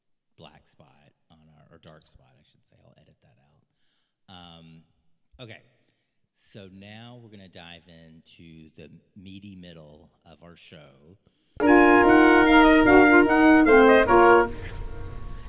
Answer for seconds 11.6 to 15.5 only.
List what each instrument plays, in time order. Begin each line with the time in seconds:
11.60 tuba D4, saxophone F4, oboe A#4, trumpet G#5
12.03 tuba D#4, trumpet F#5
12.45 saxophone D#4, trumpet F5
12.63 trumpet D#5
12.85 tuba D4, saxophone F#4, trumpet F5
13.07 saxophone F4
13.25 tuba D#4, saxophone D#4, trumpet F#5
13.65 tuba A3, saxophone C4, oboe C5, trumpet F5
13.87 trumpet D#5
14.06 tuba A#3, saxophone F4, oboe A#4, trumpet C#5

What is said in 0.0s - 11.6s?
black spot on our or dark spot I should say. I'll edit that out. Um, okay, so now we're gonna dive into the meaty middle of our show.